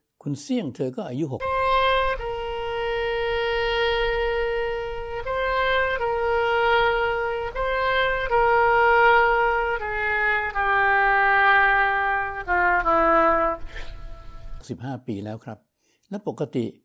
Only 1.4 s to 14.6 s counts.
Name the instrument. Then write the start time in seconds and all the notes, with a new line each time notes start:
oboe
1.40 C5
2.19 A#4
5.25 C5
5.99 A#4
7.54 C5
8.29 A#4
9.79 G#4
10.53 G4
12.46 F4
12.83 E4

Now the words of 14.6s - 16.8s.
65 ปีแล้วครับ และปกติ